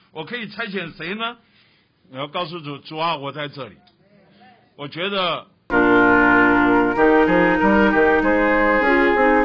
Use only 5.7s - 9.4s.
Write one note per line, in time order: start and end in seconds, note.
5.70 6.95 A#2
5.70 6.96 D4
5.70 6.95 F4
5.70 8.20 A#4
6.96 7.26 D#3
6.96 8.84 D#4
6.96 7.26 G4
7.26 7.58 F3
7.26 7.57 G#4
7.60 7.93 G3
7.60 7.91 A#4
7.91 8.22 D#3
7.91 8.22 G4
8.22 8.80 G#3
8.22 9.45 G#4
8.22 8.82 C5
8.80 9.11 C#4
8.80 9.17 F4
8.80 9.45 G#4
9.15 9.45 C4
9.15 9.45 D#4